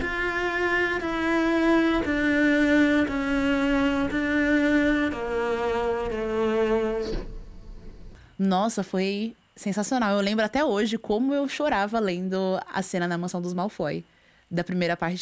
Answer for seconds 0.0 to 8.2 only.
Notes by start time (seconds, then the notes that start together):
0.00 F4
1.00 E4
2.05 D4
3.07 C#4
4.10 D4
5.11 A#3
6.10 A3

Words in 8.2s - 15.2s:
Nossa, foi sensacional. Eu lembro até hoje como eu chorava lendo a cena na mansão dos Malfoy. Da primeira parte